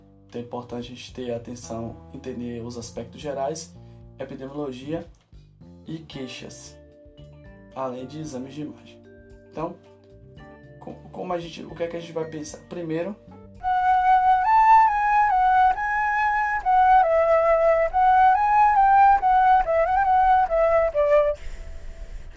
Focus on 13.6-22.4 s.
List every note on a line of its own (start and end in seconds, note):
13.60 14.44 F#5
14.44 14.87 A5
14.87 15.29 G#5
15.29 15.72 F#5
15.75 16.61 G#5
16.63 17.03 F#5
17.03 17.89 E5
17.91 18.34 F#5
18.34 18.75 G#5
18.75 19.18 G5
19.20 19.63 F#5
19.65 19.85 E5
19.85 19.96 F#5
19.96 20.04 G5
20.04 20.47 F#5
20.48 20.91 E5
20.93 21.37 D5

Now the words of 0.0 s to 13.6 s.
Então é importante a gente ter atenção, entender os aspectos gerais, epidemiologia e queixas, além de exames de imagem. Então, como a gente, o que é que a gente vai pensar? Primeiro,